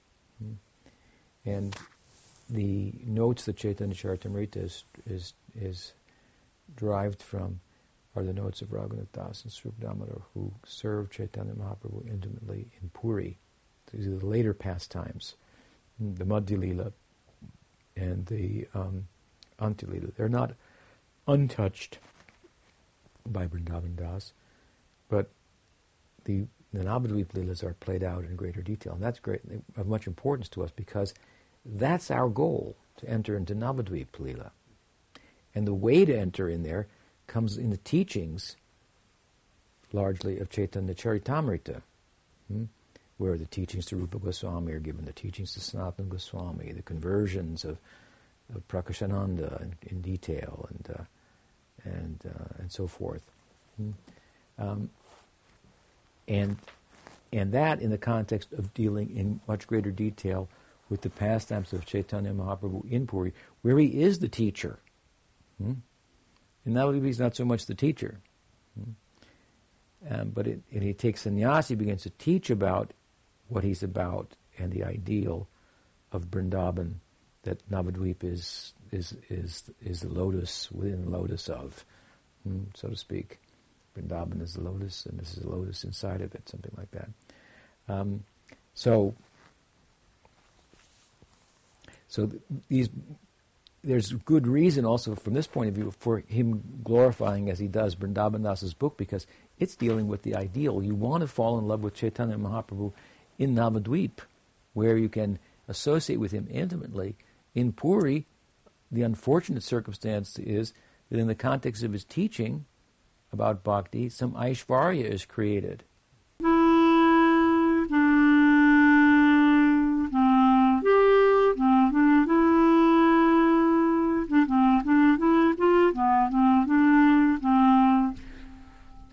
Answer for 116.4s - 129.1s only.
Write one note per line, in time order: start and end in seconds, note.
116.40 117.86 E4
117.89 120.09 D4
120.10 120.82 C4
120.82 121.55 G4
121.55 121.90 C4
121.90 122.25 D4
122.25 124.27 E4
124.27 124.46 D4
124.46 124.82 C4
124.83 125.17 D4
125.17 125.54 E4
125.57 125.93 F4
125.93 126.29 B3
126.29 126.65 C4
126.65 127.39 D4
127.40 128.13 C4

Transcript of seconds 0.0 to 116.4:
Hmm. And the notes that Chaitanya Charitamrita is, is, is derived from are the notes of Raghunath Das and Swarup Damodar, who served Chaitanya Mahaprabhu intimately in Puri. These are the later pastimes, the Madhya Lila and the um, Lila. They're not untouched by Vrindavan Das, but the, the Navadvip Leelas are played out in greater detail, and that's great, of much importance to us because that's our goal, to enter into Navadvip Leela. And the way to enter in there comes in the teachings, largely of Chaitanya Charitamrita, hmm? where the teachings to Rupa Goswami are given, the teachings to Sanatana Goswami, the conversions of Prakashananda in, in detail, and uh, and uh, and so forth. Hmm? Um, and and that in the context of dealing in much greater detail with the pastimes of Chaitanya Mahaprabhu in Puri, where he is the teacher. Hmm? And Navadvip he's not so much the teacher. Hmm? Um, but it, he takes sannyas, he begins to teach about what he's about and the ideal of Vrindavan, that Navadvip is, is, is, is the lotus within the lotus of hmm, so to speak. Vrindavan is the lotus, and this is the lotus inside of it, something like that. Um, so, so these there's good reason also from this point of view for him glorifying as he does Vrindavan Das's book because it's dealing with the ideal. You want to fall in love with Chaitanya Mahaprabhu in Navadvip, where you can associate with him intimately. In Puri, the unfortunate circumstance is that in the context of his teaching about bhakti, some Aishvarya is created.